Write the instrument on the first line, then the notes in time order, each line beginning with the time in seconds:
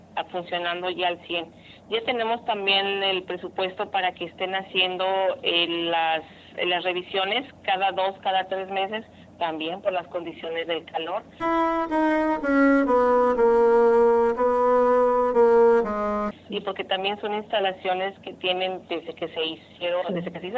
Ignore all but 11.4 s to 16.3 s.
bassoon
11.40 E4
11.90 D#4
12.42 C#4
12.86 B3
13.36 A#3
14.36 B3
15.33 A#3
15.83 G#3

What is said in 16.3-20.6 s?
y porque también son instalaciones que tienen desde que se hicieron, desde que se hizo